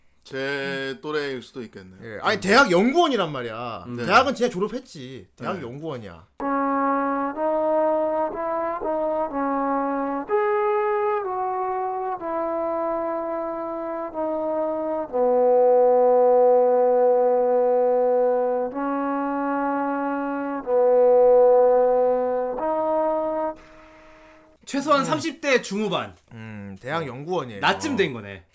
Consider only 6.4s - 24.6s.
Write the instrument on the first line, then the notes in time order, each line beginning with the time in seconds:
trombone
6.40 C#4
7.35 D#4
8.32 E4
8.83 D#4
9.29 C#4
10.28 G#4
11.23 F#4
12.19 E4
14.12 D#4
15.09 B3
18.71 C#4
20.63 B3
22.59 D#4